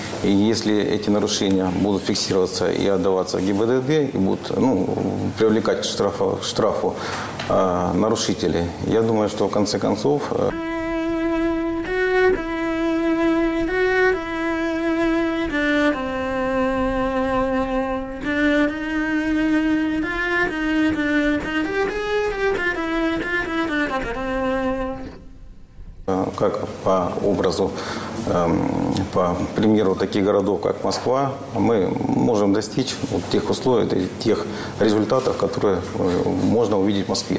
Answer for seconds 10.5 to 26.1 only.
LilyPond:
\new Staff \with { instrumentName = "cello" } { \time 4/4 \tempo 4 = 132 e'2. fis'4 | e'2. fis'4 | e'2. d'4 | c'1~ |
c'4 d'4 dis'2~ | dis'4 f'4 dis'4 d'4 | dis'8 g'8 gis'4 g'8 f'8 e'4 | f'8 e'8 d'8 c'16 ais16 c'2 | }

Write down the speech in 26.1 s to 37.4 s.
как по образу, по примеру таких городов, как Москва, мы можем достичь вот тех условий, тех результатов, которые э, можно увидеть в Москве.